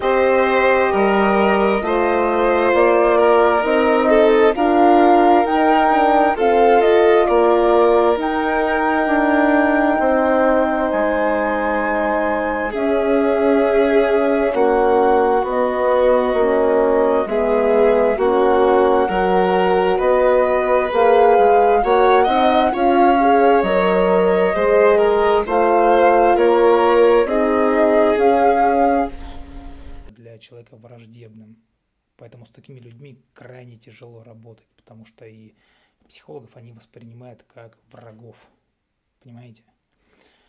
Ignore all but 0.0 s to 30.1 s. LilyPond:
<<
  \new Staff \with { instrumentName = "flute" } { \time 4/4 \tempo 4 = 66 dis''2. d''4 | dis''4 f''4 g''4 f''8 dis''8 | d''4 g''2. | gis''2 e''2 |
fis''4 dis''2 e''4 | fis''2 dis''4 f''4 | fis''4 f''4 dis''2 | f''4 cis''4 dis''4 f''4 | }
  \new Staff \with { instrumentName = "violin" } { \time 4/4 c''4 ais'4 c''4. ais'8~ | ais'8 a'8 ais'2 a'4 | ais'2. c''4~ | c''2 gis'2 |
fis'2. gis'4 | fis'4 ais'4 b'2 | cis''8 dis''8 cis''2 c''8 ais'8 | c''4 ais'4 gis'2 | }
  \new Staff \with { instrumentName = "horn" } { \time 4/4 g'2 f'2 | dis'4 f'4 dis'8 d'8 c'8 f'8~ | f'4 dis'2.~ | dis'2 cis'2~ |
cis'4 b4 cis'4 b4 | cis'4 fis'2 gis'4 | fis'8 dis'8 f'8 gis'8 ais'4 gis'4 | f'2 dis'4 cis'4 | }
  \new Staff \with { instrumentName = "bassoon" } { \time 4/4 c'4 g4 a4 ais4 | c'4 d'4 dis'4 f'4 | ais4 dis'4 d'4 c'4 | gis2 cis'2 |
ais4 b4 ais4 gis4 | ais4 fis4 b4 ais8 gis8 | ais8 c'8 cis'4 fis4 gis4 | a4 ais4 c'4 cis'4 | }
>>